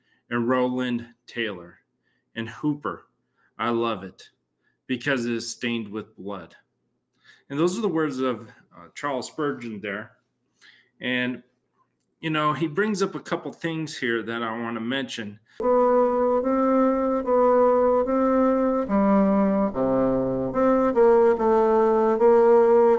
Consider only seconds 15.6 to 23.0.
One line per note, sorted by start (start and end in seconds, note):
15.60 16.42 B3
16.42 17.24 C4
17.24 18.04 B3
18.04 18.87 C4
18.88 19.70 G3
19.73 20.52 C3
20.52 20.93 C4
20.94 21.35 A#3
21.38 22.18 A3
22.18 22.99 A#3